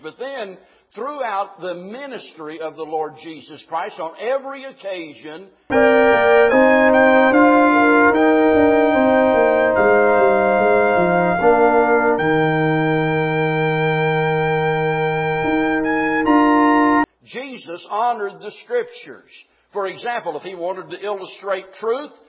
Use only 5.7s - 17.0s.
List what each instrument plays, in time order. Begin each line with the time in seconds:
5.70 tuba C4, trombone A#4, horn D5, trumpet G5
6.11 tuba A#3
6.49 tuba C4, trombone D#4, horn C5, trumpet G#5
6.92 trumpet G5
7.30 tuba D4, trombone F4, trumpet F5
7.72 horn A#4
8.09 tuba D#4, trombone D#4, trumpet G5
8.54 tuba D4
8.93 tuba C4, horn C5
9.33 tuba A#3
9.74 tuba G#3, trumpet F5
10.17 tuba G3
10.57 tuba G#3
10.96 tuba F3
11.37 tuba A#3, trombone D4, horn A#4
12.17 tuba D#3, trombone D#4, trumpet G5
15.43 tuba D#4
15.83 trumpet G#5
16.24 tuba D4, trombone F4, trumpet A#5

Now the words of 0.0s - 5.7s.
But then, throughout the ministry of the Lord Jesus Christ, on every occasion,